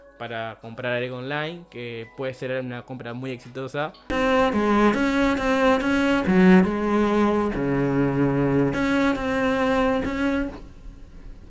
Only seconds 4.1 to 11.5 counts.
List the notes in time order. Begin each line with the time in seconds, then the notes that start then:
4.10 C4
4.52 G#3
4.94 C#4
5.37 C4
5.80 C#4
6.27 F#3
6.64 G#3
7.55 C#3
8.73 C#4
9.15 C4
10.05 C#4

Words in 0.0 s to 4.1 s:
para comprar algo online, que puede ser una compra muy exitosa,